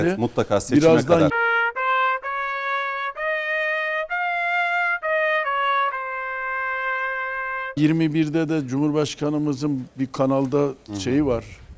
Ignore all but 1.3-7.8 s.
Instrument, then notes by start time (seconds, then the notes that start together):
trumpet
1.30 A#4
1.75 C5
2.22 C#5
3.15 D#5
4.09 F5
5.02 D#5
5.44 C#5
5.92 C5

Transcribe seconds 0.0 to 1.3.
Evet mutlaka seçime Birazdan kadar.